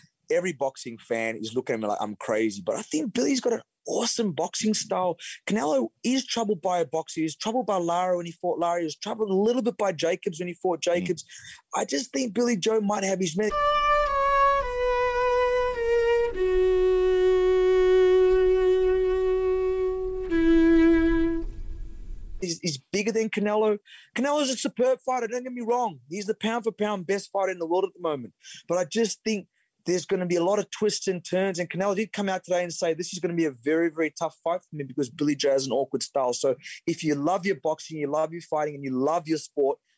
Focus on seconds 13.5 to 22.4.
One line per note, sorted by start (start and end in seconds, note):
13.50 14.07 D5
14.07 14.61 C#5
14.61 15.74 B4
15.74 16.31 A#4
16.35 20.29 F#4
20.29 21.42 E4